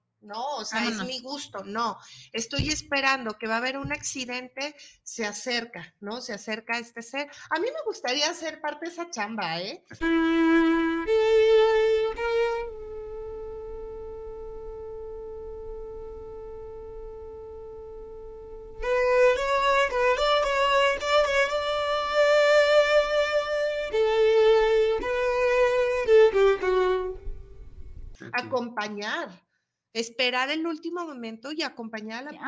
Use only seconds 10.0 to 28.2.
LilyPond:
\new Staff \with { instrumentName = "violin" } { \time 4/4 \tempo 4 = 112 e'2 a'2 | ais'4 a'2.~ | a'1~ | a'1~ |
a'8 b'4 cis''4 b'8 d''8 cis''8~ | cis''8 d''8 cis''8 d''2~ d''8~ | d''2 a'2 | b'2 a'8 g'8 fis'4 | }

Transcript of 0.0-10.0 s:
no, o sea, es mi gusto, no. Estoy esperando que va a haber un accidente, se acerca, ¿no? Se acerca a este ser. A mí me gustaría ser parte de esa chamba, ¿eh?